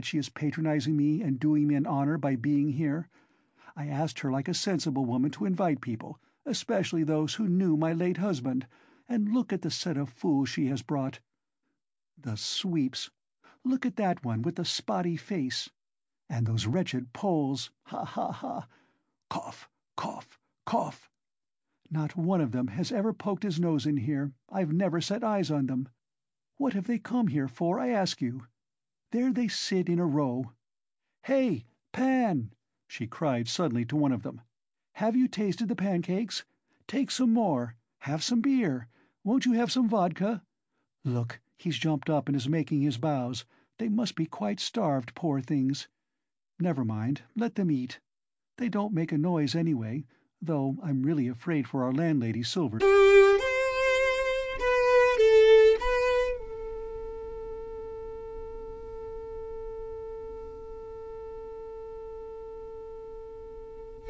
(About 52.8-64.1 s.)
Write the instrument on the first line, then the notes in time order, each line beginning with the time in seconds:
violin
52.80 G4
53.39 C5
54.59 B4
55.17 A4
55.79 B4
56.38 A4